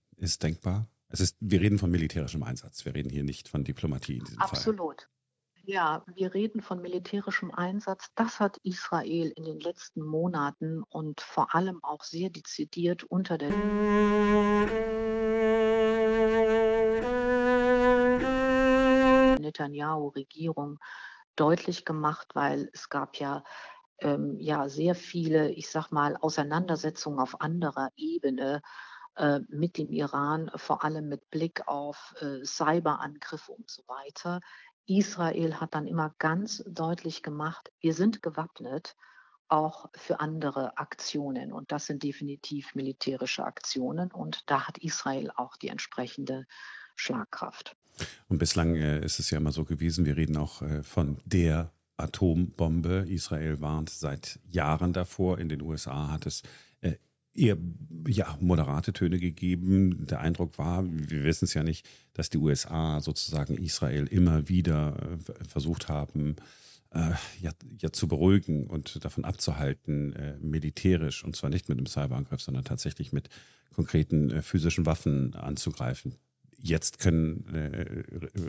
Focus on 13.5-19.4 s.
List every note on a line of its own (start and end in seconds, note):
13.50 14.68 G#3
14.68 17.02 A3
17.02 18.20 B3
18.22 19.37 C4